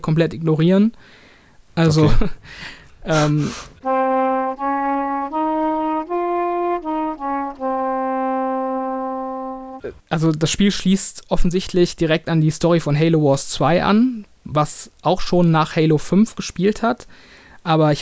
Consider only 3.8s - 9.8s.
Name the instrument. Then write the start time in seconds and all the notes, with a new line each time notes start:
saxophone
3.83 C4
4.55 C#4
5.29 D#4
6.05 F4
6.80 D#4
7.15 C#4
7.56 C4